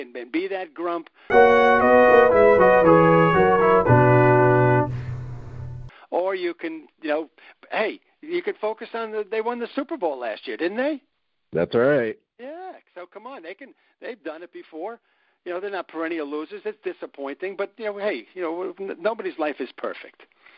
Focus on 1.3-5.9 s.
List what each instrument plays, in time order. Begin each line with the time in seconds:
1.30 tuba A#3, trombone F#4, horn C#5, trumpet F#5
1.79 tuba B3, horn B4, trumpet D#5
2.10 tuba A#3
2.30 tuba G#3, trombone E4, trumpet E5
2.57 tuba F#3, trombone F#4, trumpet D#5
2.82 tuba E3, trombone G#4, trumpet C#5
3.34 tuba F#3, trombone F#4, horn A#4
3.60 trombone E4
3.85 tuba B2, trombone D4, horn F#4, trumpet B4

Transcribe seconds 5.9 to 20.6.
or you can, you know, hey, you could focus on the. They won the Super Bowl last year, didn't they? That's all right. Yeah. So come on, they can. They've done it before. You know, they're not perennial losers. It's disappointing, but you know, hey, you know, nobody's life is perfect.